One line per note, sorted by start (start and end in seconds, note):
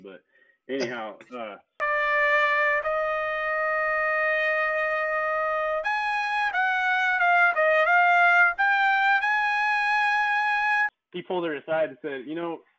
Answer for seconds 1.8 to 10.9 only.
1.80 2.81 D5
2.83 5.84 D#5
5.84 6.51 G#5
6.53 7.19 F#5
7.19 7.52 F5
7.55 7.86 D#5
7.86 8.53 F5
8.57 9.21 G5
9.21 10.89 G#5